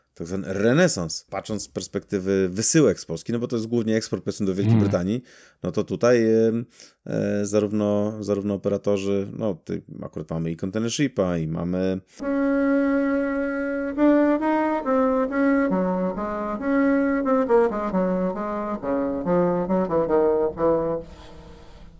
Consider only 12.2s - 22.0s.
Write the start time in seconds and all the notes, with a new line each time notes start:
12.20 C#4
13.96 D4
14.39 D#4
14.84 C4
15.29 C#4
15.69 F#3
16.15 G#3
16.58 C#4
17.24 C4
17.47 A#3
17.70 G#3
17.92 F#3
18.34 G#3
18.81 C#3
19.24 F3
19.68 F#3
19.88 E3
20.07 D#3
20.56 E3